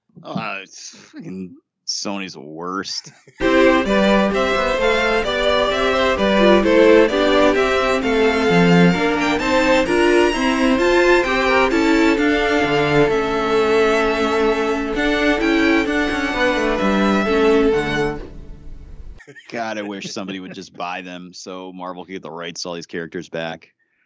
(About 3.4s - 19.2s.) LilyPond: <<
  \new Staff \with { instrumentName = "violin" } { \time 4/4 \tempo 4 = 130 c''4 d''4 e''4 f''4 | d''4 e''4 d''4 c''4 | d''4 e''4 f''2~ | f''8 g''8 a''4 ais''2 |
a''4 g''4 a''4 f''4~ | f''4 e''2.~ | e''4 fis''4 g''4 fis''4~ | fis''4 e''2 fis''4 | }
  \new Staff \with { instrumentName = "violin" } { \time 4/4 g'4 b'4 c''2 | d''4. c''8 b'4 a'4 | g'2 a'2 | ais'4 c''4 ais'4 c''4~ |
c''4. ais'8 a'2~ | a'1~ | a'1 | b'2 a'2 | }
  \new Staff \with { instrumentName = "viola" } { \time 4/4 e'4 g'2 a'4 | g'2~ g'8 f'8 e'4 | d'4 c'2. | d'4 dis'4 f'4 c'4 |
f'4 g'4 e'4 d'4~ | d'4 cis'2.~ | cis'4 d'4 e'4 d'4~ | d'2 cis'4 a4 | }
  \new Staff \with { instrumentName = "cello" } { \time 4/4 c'4 g4 c'8 b8 a4 | b4 c'4 g4 a4 | b4 c'4 a4 f4 | ais4 c'4 d'4 e'4 |
f'4 c'4 cis'4 d'4 | d4 a2.~ | a4 d'4 cis'4 d'8 cis'8 | b8 a8 g4 a4 d4 | }
>>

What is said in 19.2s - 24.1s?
God, I wish somebody would just buy them so Marvel could get the rights to all these characters back.